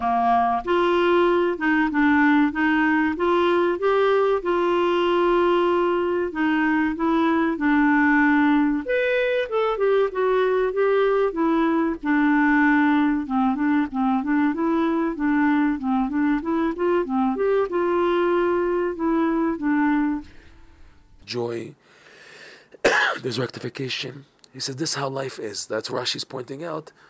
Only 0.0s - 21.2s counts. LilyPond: \new Staff \with { instrumentName = "clarinet" } { \time 4/4 \tempo 4 = 95 ais4 f'4. dis'8 d'4 | dis'4 f'4 g'4 f'4~ | f'2 dis'4 e'4 | d'2 b'4 a'8 g'8 |
fis'4 g'4 e'4 d'4~ | d'4 c'8 d'8 c'8 d'8 e'4 | d'4 c'8 d'8 e'8 f'8 c'8 g'8 | f'2 e'4 d'4 | }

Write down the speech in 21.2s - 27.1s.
joy. there's rectification. He says this is how life is. That's Rashi's pointing out